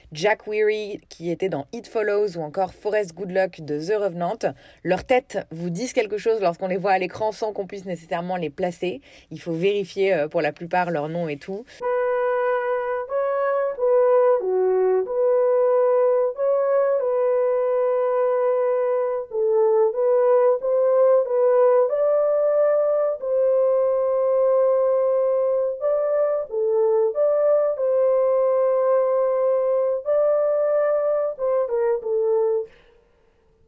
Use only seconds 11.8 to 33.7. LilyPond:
\new Staff \with { instrumentName = "horn" } { \time 4/4 \tempo 4 = 92 b'2 cis''4 b'4 | fis'4 b'2 cis''4 | b'2.~ b'8 a'8~ | a'8 b'4 c''4 b'4 d''8~ |
d''4. c''2~ c''8~ | c''4. d''4 a'4 d''8~ | d''8 c''2.~ c''8 | d''2 c''8 ais'8 a'4 | }